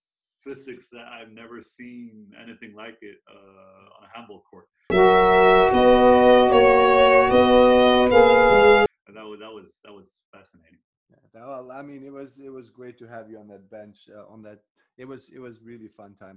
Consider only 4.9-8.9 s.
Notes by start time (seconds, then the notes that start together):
4.90 F#3 F#4 A#4 E5
5.72 B3 B4 D#5
6.49 A#3 C#5
7.29 B3 B4 D#5
8.09 A#3 G#4 F5
8.50 G#3